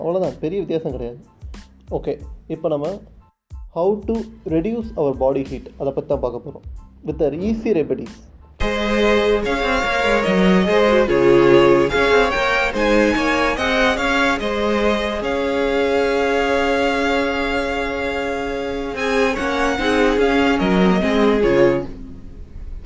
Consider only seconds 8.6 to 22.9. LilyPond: <<
  \new Staff \with { instrumentName = "violin" } { \time 4/4 \tempo 4 = 145 dis''2 f''2 | dis''2 cis''2 | f''4 g''4 gis''2 | fis''4 f''4 dis''2 |
f''1~ | f''1~ | f''4 gis''4 fis''2 | f''4 dis''2 cis''4 | }
  \new Staff \with { instrumentName = "violin" } { \time 4/4 c''2 cis''2~ | cis''4 c''4 gis'2 | cis''2 c''4 cis''4 | dis''4 cis''4 c''2 |
cis''1~ | cis''1~ | cis''4 gis'4 cis''4 gis'4~ | gis'4 ais'4 gis'2 | }
  \new Staff \with { instrumentName = "viola" } { \time 4/4 gis'2. ais'4~ | ais'4 gis'8 fis'8 f'2 | gis'4 ais'4 dis'2 | gis'1~ |
gis'1~ | gis'1~ | gis'2 cis'4 dis'4 | cis'4. c'16 ais16 c'4 f'4 | }
  \new Staff \with { instrumentName = "cello" } { \time 4/4 gis2 cis'8 c'8 ais8 gis8 | fis4 gis4 cis2 | cis'8 c'8 ais4 gis4 ais4 | c'4 cis'4 gis2 |
cis'1~ | cis'1~ | cis'4 c'4 ais4 c'4 | cis'4 fis4 gis4 cis4 | }
>>